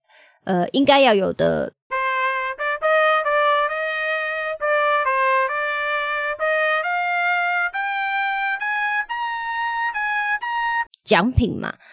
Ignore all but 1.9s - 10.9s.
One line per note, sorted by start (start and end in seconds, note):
1.90 2.57 C5
2.58 2.80 D5
2.81 3.24 D#5
3.24 3.68 D5
3.68 4.58 D#5
4.60 5.05 D5
5.05 5.48 C5
5.48 6.38 D5
6.39 6.83 D#5
6.83 7.72 F5
7.73 8.59 G5
8.59 9.04 G#5
9.08 9.93 A#5
9.93 10.38 G#5
10.40 10.85 A#5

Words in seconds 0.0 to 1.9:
呃应该要有的